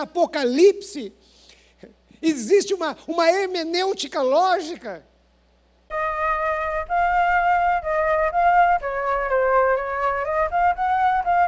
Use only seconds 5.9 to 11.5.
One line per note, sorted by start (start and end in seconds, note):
5.90 6.86 D#5
6.88 7.82 F5
7.82 8.30 D#5
8.31 8.79 F5
8.81 9.29 C#5
9.29 9.76 C5
9.76 10.24 C#5
10.25 10.49 D#5
10.50 10.75 F5
10.75 11.23 F#5
11.24 11.47 F5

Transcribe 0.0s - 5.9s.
Apocalipse, existe uma, uma hermenêutica lógica.